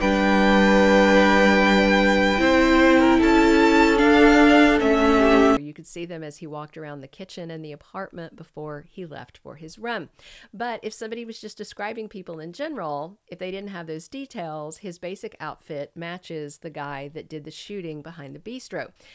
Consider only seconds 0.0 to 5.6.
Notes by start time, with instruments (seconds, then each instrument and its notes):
0.00 cello G3, viola D4, violin B4 G5
2.38 cello C4, viola E4, violin C5
3.00 violin A#4
3.18 cello C#4, violin A4 A5
3.97 viola D4, cello D4, violin F5
4.79 cello A3, viola C#4, violin E5
5.17 violin G4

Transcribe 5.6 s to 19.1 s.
You could see them as he walked around the kitchen and the apartment before he left for his run. But if somebody was just describing people in general, general, if they didn't have those details, his basic outfit matches the guy that did the shooting behind the bistro.